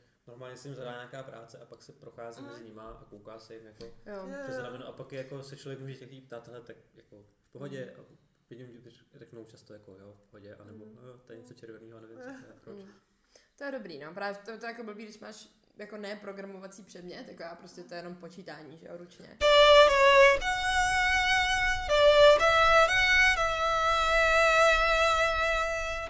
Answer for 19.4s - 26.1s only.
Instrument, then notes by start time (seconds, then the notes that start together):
violin
19.41 D5
19.88 C#5
20.41 F#5
21.88 D5
22.39 E5
22.88 F#5
23.36 E5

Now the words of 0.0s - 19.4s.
normálně se jim zadá nějaká práce a pak se prochází mezi nima a kouká se jim jako Jo. Přes rameno a pak je jako se člověk může těch ptát, hele, tak jako v pohodě a vidím, že řeknou často jako jo, v pohodě, anebo Mhm. no, to je něco červeného, nevím, co to je, proč. Mm. To je dobrý, no. Právě to, to je jako blbý, když máš jako ne programovací předmět, jako já prostě to je jenom počítání, že jo, ručně.